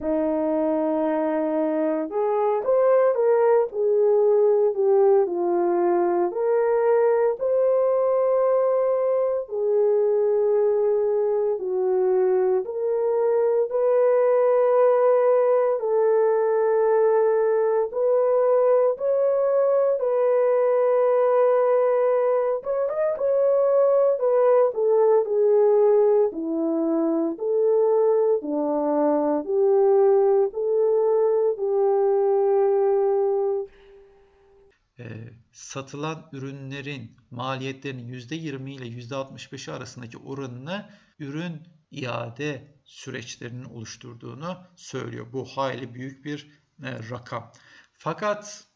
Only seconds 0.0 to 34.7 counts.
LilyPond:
\new Staff \with { instrumentName = "horn" } { \time 4/4 \tempo 4 = 57 dis'2 gis'8 c''8 ais'8 gis'8~ | gis'8 g'8 f'4 ais'4 c''4~ | c''4 gis'2 fis'4 | ais'4 b'2 a'4~ |
a'4 b'4 cis''4 b'4~ | b'4. cis''16 dis''16 cis''4 b'8 a'8 | gis'4 e'4 a'4 d'4 | g'4 a'4 g'2 | }